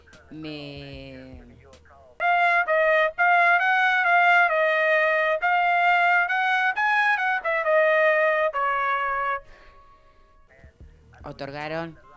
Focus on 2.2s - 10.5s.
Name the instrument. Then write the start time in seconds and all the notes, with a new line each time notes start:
trumpet
2.20 F5
2.66 D#5
3.17 F5
3.59 F#5
4.04 F5
4.49 D#5
5.41 F5
6.28 F#5
6.75 G#5
7.17 F#5
7.43 E5
7.64 D#5
8.53 C#5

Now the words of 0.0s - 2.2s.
me